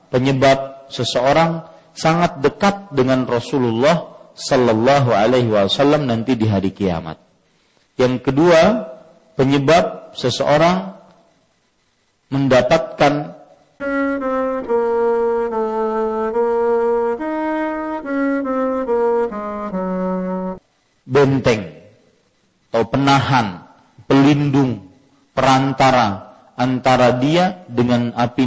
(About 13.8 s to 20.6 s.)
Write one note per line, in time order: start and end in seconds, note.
13.80 14.20 C#4
14.20 14.62 C4
14.67 15.49 A#3
15.49 16.32 A3
16.32 17.16 A#3
17.18 18.03 D#4
18.03 18.43 C#4
18.43 18.86 C4
18.86 19.28 A#3
19.30 19.71 G#3
19.71 20.55 F#3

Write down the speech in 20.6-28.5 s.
benteng atau penahan, pelindung perantara antara dia dengan api